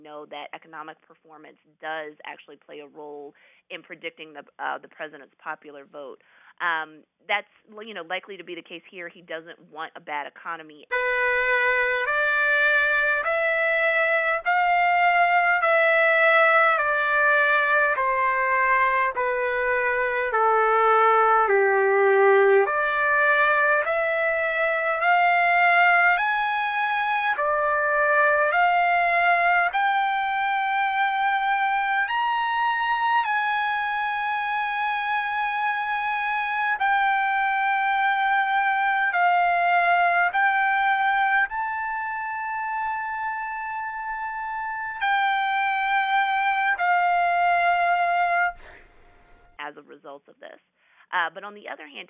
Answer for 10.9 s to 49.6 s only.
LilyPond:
\new Staff \with { instrumentName = "trumpet" } { \time 4/4 \tempo 4 = 51 b'4 d''4 e''4 f''4 | e''4 d''4 c''4 b'4 | a'4 g'4 d''4 e''4 | f''4 gis''4 d''4 f''4 |
g''2 ais''4 gis''4~ | gis''2 g''2 | f''4 g''4 a''2~ | a''4 g''4. f''4. | }